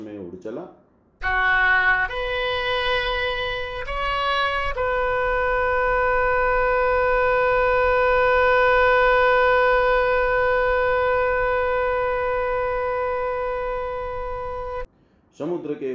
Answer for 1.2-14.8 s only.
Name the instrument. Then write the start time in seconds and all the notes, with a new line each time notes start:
oboe
1.22 F#4
2.08 B4
3.86 C#5
4.75 B4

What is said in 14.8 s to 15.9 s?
समुद्र के